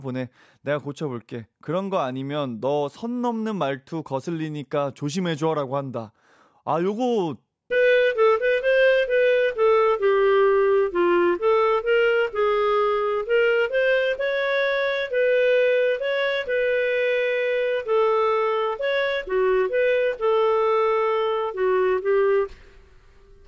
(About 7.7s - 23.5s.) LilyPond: \new Staff \with { instrumentName = "clarinet" } { \time 4/4 \tempo 4 = 130 b'4 a'8 b'8 c''4 b'4 | a'4 g'2 f'4 | a'4 ais'4 gis'2 | ais'4 c''4 cis''2 |
b'2 cis''4 b'4~ | b'2 a'2 | cis''4 fis'4 b'4 a'4~ | a'2 fis'4 g'4 | }